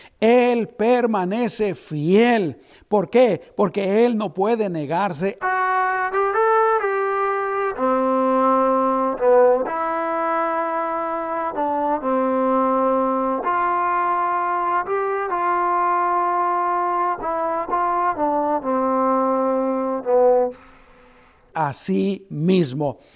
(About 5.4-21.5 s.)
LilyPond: \new Staff \with { instrumentName = "trombone" } { \time 4/4 \tempo 4 = 127 fis'4. g'8 a'4 g'4~ | g'4 c'2. | b4 e'2.~ | e'4 d'4 c'2~ |
c'4 f'2. | g'4 f'2.~ | f'4 e'4 f'4 d'4 | c'2. b4 | }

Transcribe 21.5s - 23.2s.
a sí mismo.